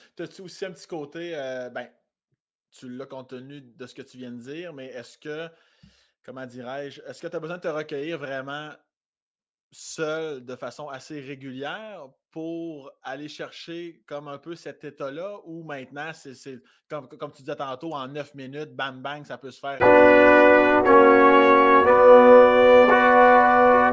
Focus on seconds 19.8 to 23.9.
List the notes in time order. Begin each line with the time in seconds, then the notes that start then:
19.80 B3 D4 F#4 B4
20.83 A#3 C#4 C#5
21.84 B3 D5
22.90 F#4 B4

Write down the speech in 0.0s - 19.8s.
as-tu aussi un petit côté, euh, ben, tu l'as compte tenu de ce que tu viens de dire, mais est-ce que, comment dirais-je, est-ce que tu as besoin de te recueillir vraiment seul de façon assez régulière pour aller chercher comme un peu cet état-là ou maintenant, c'est comme, comme tu disais tantôt, en neuf minutes, bam bang, ça peut se faire